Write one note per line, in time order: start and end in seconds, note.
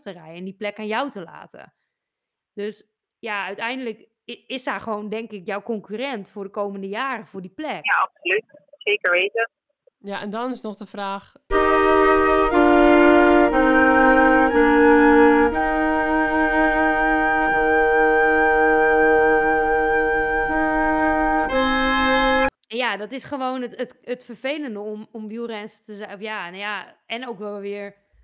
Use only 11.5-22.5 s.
11.50 12.52 D#4
11.50 12.50 G4
11.50 21.48 A#4
11.50 12.50 D#5
12.50 13.51 D4
12.50 13.49 F4
12.50 13.50 F5
13.49 14.51 C4
13.49 14.49 D#4
13.49 14.49 G5
14.49 15.50 A#3
14.49 15.49 D4
14.49 15.49 G#5
15.49 22.49 D#4
15.49 17.50 D#4
15.49 21.50 G5
17.51 20.47 D#3
20.47 21.47 D#4
21.48 22.49 C4
21.48 22.48 C5
21.48 22.49 G#5